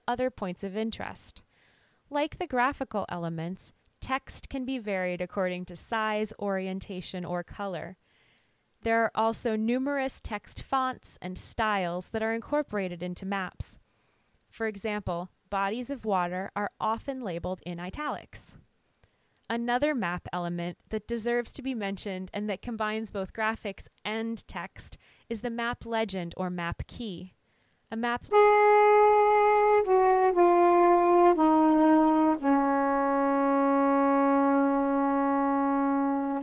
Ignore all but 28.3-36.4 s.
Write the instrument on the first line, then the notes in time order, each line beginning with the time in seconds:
saxophone
28.31 G#4
29.83 F#4
30.32 F4
31.34 D#4
32.38 C#4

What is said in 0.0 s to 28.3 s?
other points of interest. Like the graphical elements, text can be varied according to size, orientation, or color. There are also numerous text fonts and styles that are incorporated into maps. For example, bodies of water are often labeled in italics. Another map element that deserves to be mentioned and that combines both graphics and text is the map legend or map key. A map